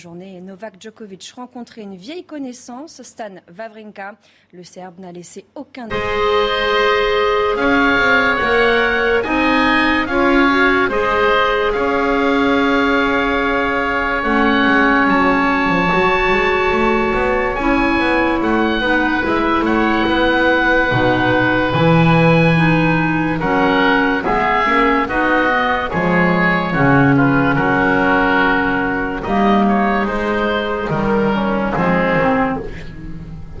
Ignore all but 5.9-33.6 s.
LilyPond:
<<
  \new Staff \with { instrumentName = "oboe" } { \time 4/4 \tempo 4 = 72 dis''2 f''4 fis''4 | gis''4 f''4 dis''4 f''4~ | f''2 fis''4 a''4~ | a''2 gis''4 fis''4 |
e''8 fis''2~ fis''8 gis''4~ | gis''4 fis''4 e''4 dis''4 | cis''4. b'8 ais'2 | dis''8 cis''8 c''4 ais'4 gis'4 | }
  \new Staff \with { instrumentName = "oboe" } { \time 4/4 c''2 cis''2 | dis''4 cis''4 c''4 cis''4~ | cis''1~ | cis''2.~ cis''8 b'8~ |
b'8 cis''8 b'2.~ | b'4 ais'4 gis'4 fis'4 | gis'4 fis'8 f'8 fis'2 | dis'2~ dis'8 cis'8 c'4 | }
  \new Staff \with { instrumentName = "clarinet" } { \time 4/4 gis'2. ais'4 | dis'4 f'8 fis'8 gis'2~ | gis'2 cis'2 | fis'2 e'4. dis'8 |
e'2 dis'4 e'4 | dis'4 cis'4 b8 cis'8 dis'8 b8 | gis4 cis'2. | ais4 gis4 g4 gis8 c'8 | }
  \new Staff \with { instrumentName = "double bass" } { \time 4/4 gis2 cis'8 c'8 ais4 | c'4 cis'4 gis4 cis'4~ | cis'2 a8 gis8 fis8. f16 | fis8 gis8 a8 b8 cis'8 b8 a8 b8 |
gis8 a8 b4 b,4 e4~ | e4 fis4 gis8 ais8 b4 | f4 cis4 fis2 | g4 gis4 dis4 f8 dis8 | }
>>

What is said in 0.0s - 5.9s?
journée, Novak Djokovic rencontrait une vieille connaissance, Stan Wawrinka. Le Serbe n'a laissé aucun